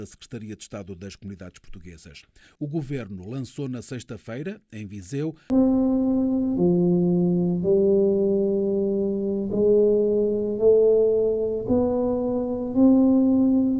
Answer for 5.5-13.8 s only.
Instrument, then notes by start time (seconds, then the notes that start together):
tuba
5.50 C4
6.57 F3
7.62 G3
9.51 G#3
10.58 A3
11.68 B3
12.74 C4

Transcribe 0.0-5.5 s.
Secretaria de Estado das Comunidades Portuguesas. O governo lançou na sexta-feira, em Viseu,